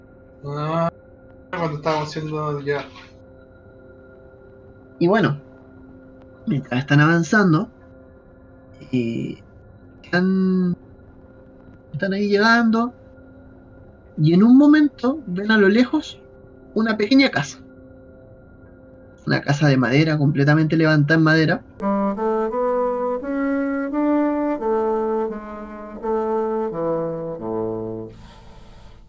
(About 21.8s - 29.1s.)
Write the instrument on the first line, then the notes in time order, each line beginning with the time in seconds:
bassoon
21.80 G3
22.15 A3
22.49 B3
23.21 C#4
23.91 D4
24.59 A3
25.29 G#3
26.01 A3
26.70 E3
27.38 A2